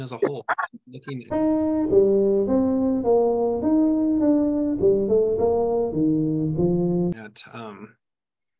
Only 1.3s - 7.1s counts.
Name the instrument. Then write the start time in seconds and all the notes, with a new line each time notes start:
tuba
1.30 D#4
1.90 G3
2.47 C4
3.04 A#3
3.62 D#4
4.20 D4
4.80 G3
5.08 A3
5.38 A#3
5.92 D#3
6.57 F3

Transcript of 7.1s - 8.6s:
at um,